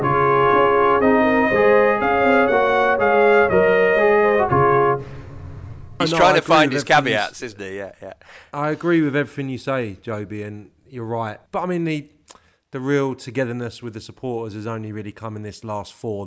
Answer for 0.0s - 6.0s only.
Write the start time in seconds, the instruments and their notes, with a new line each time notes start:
0.00 tuba C#3, trombone F4, horn G#4, trumpet C#5
0.52 tuba C#4
1.00 tuba C4, trombone D#4, trumpet D#5
1.22 horn A#4
1.48 tuba G#3, horn C5
1.54 trombone G#4
1.99 tuba C#4, horn C#5, trumpet F5
2.23 tuba C4
2.47 tuba A#3, trombone F#4, trumpet F#5
2.98 tuba G#3, trombone G#4, trumpet F5
3.49 tuba F#3, trombone A#4, trumpet D#5
3.95 tuba G#3, trombone G#4
4.21 horn C5
4.38 trombone F#4
4.48 tuba C#3, trombone F4, horn G#4, trumpet C#5